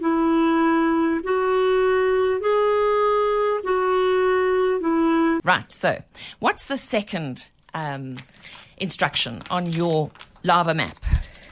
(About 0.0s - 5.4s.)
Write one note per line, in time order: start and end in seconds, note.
0.00 1.20 E4
1.23 2.40 F#4
2.40 3.60 G#4
3.63 4.80 F#4
4.80 5.40 E4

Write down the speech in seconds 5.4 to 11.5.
Right. So what's the second um, instruction on your lava map?